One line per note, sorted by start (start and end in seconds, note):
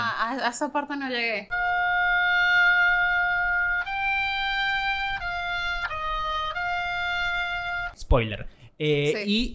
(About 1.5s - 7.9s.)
1.50 3.85 F5
3.85 5.20 G5
5.20 5.87 F5
5.89 6.54 D#5
6.54 7.89 F5